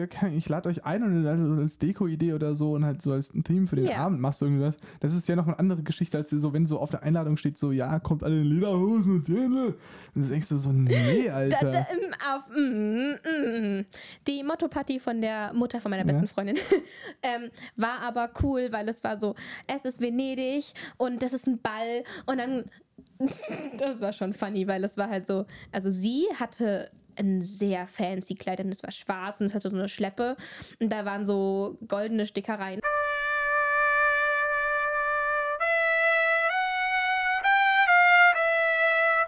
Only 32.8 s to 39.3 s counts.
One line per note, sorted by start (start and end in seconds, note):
32.83 35.59 D5
35.59 36.49 E5
36.49 37.42 F#5
37.43 37.87 G5
37.87 38.33 F5
38.34 39.26 E5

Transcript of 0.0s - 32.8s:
ich lade euch ein und also als Deko-Idee oder so und halt so als ein Team für den Ja. Abend machst du irgendwas, das ist ja noch eine andere Geschichte, als so, wenn so auf der Einladung steht, so, ja, kommt alle in Lederhosen und. Und du denkst du so, nee, Da, Alter. da, ähm, auf, mm, mm. Die Motto-Party von der Mutter von meiner besten Ja. Freundin ähm, war aber cool, weil es war so, es ist Venedig und das ist ein Ball und dann, das war schon funny, weil es war halt so, also sie hatte ein sehr fancy Kleid und es war schwarz und es hatte so eine Schleppe und da waren so goldene Stickereien